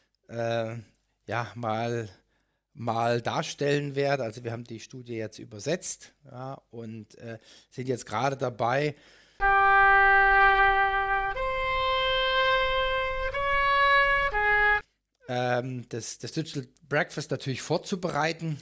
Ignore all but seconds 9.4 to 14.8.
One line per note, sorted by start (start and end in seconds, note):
9.40 11.35 G4
11.35 13.32 C5
13.32 14.30 C#5
14.32 14.81 G#4